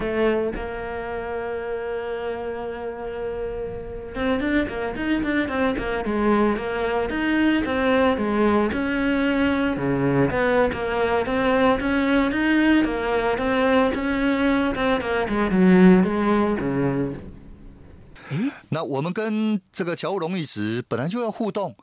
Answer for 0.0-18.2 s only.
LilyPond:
\new Staff \with { instrumentName = "cello" } { \time 4/4 \tempo 4 = 112 a4 ais2.~ | ais2.~ ais8. c'16~ | c'16 d'8 ais8 dis'8 d'8 c'8 ais8 gis8.~ | gis16 ais4 dis'4 c'4 gis8.~ |
gis16 cis'2 cis4 b8. | ais4 c'4 cis'4 dis'4 | ais4 c'4 cis'4. c'8 | ais8 gis8 fis4 gis4 cis4 | }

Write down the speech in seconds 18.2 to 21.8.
嗯，那我们跟这个侨务荣誉职本来就要互动。